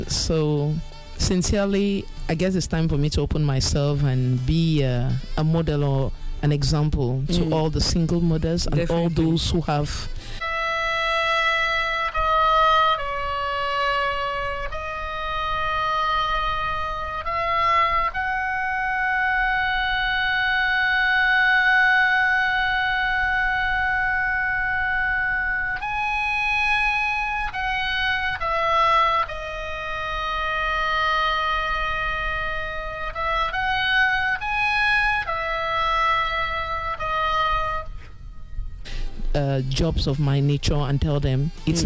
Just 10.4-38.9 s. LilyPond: \new Staff \with { instrumentName = "oboe" } { \time 4/4 \tempo 4 = 70 e''2 dis''4 cis''4~ | cis''4 dis''2. | e''4 fis''2.~ | fis''1~ |
fis''2 gis''2 | fis''4 e''4 dis''2~ | dis''2~ dis''8 e''8 fis''4 | gis''4 e''2 dis''4 | }